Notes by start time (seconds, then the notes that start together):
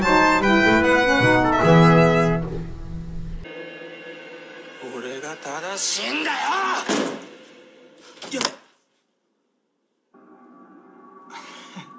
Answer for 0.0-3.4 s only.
0.00 F#3 D#4 C5 A5
0.38 G3 B4 G5
0.45 E4
0.65 A3
0.81 B3 F#5
1.03 C#4
1.20 B2 D#4
1.43 A4
1.51 E5
1.62 E3 B3 G#4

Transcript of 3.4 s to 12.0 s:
俺が正しいんだよ。や